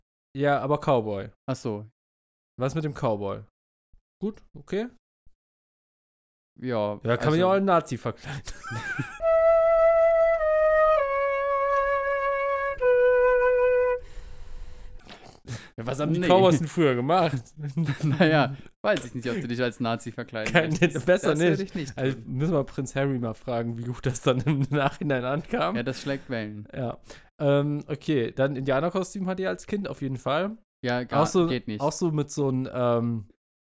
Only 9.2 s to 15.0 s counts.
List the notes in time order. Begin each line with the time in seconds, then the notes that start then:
9.20 E5
10.38 D#5
10.97 C#5
12.80 B4